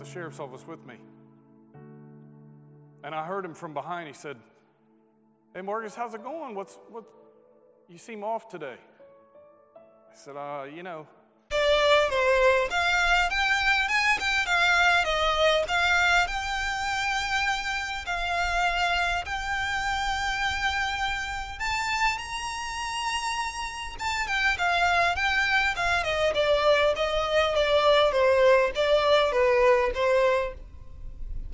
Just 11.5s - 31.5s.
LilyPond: \new Staff \with { instrumentName = "violin" } { \time 4/4 \tempo 4 = 101 d''4 c''4 f''4 g''4 | gis''8 g''8 f''4 dis''4 f''4 | g''2. f''4~ | f''4 g''2.~ |
g''4 a''4 ais''2~ | ais''4 a''8 g''8 f''4 g''4 | f''8 dis''8 d''4 dis''4 d''4 | c''4 d''4 b'4 c''4 | }